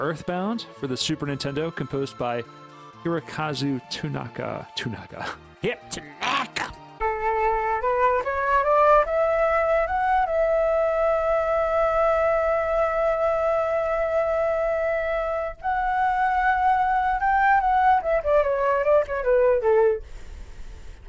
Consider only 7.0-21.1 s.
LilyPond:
\new Staff \with { instrumentName = "flute" } { \time 4/4 \tempo 4 = 147 a'2 b'4 cis''4 | d''4 e''2 fis''4 | e''1~ | e''1~ |
e''1~ | e''4 fis''2.~ | fis''4 g''4 fis''4 e''8 d''8 | cis''4 d''8 cis''8 b'4 a'4 | }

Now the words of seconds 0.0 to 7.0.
Earthbound for the Super Nintendo, composed by Hirokazu Tanaka. Tanaka. Hip Tanaka!